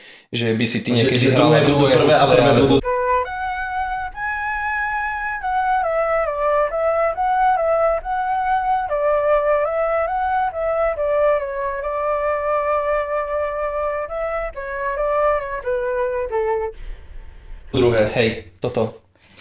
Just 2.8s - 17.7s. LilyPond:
\new Staff \with { instrumentName = "flute" } { \time 4/4 \tempo 4 = 138 b'4 fis''2 gis''4~ | gis''2 fis''4 e''4 | d''4 e''4 fis''4 e''4 | fis''2 d''4.~ d''16 e''16~ |
e''8. fis''4 e''4 d''4 cis''16~ | cis''8. d''2.~ d''16~ | d''2 e''4 cis''4 | d''4 cis''8 b'4. a'4 | }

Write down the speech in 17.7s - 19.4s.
druhé. Hej, toto.